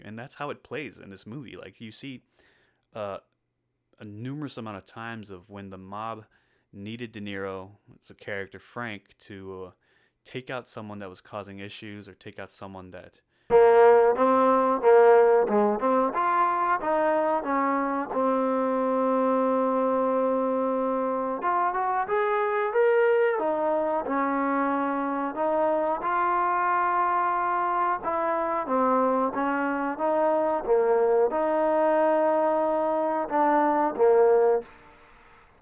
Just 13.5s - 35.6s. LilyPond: \new Staff \with { instrumentName = "trombone" } { \time 4/4 \tempo 4 = 91 ais4 c'4 ais4 gis8 c'8 | f'4 dis'4 cis'4 c'4~ | c'1 | f'8 fis'8 gis'4 ais'4 dis'4 |
cis'2 dis'4 f'4~ | f'2 e'4 c'4 | cis'4 dis'4 ais4 dis'4~ | dis'2 d'4 ais4 | }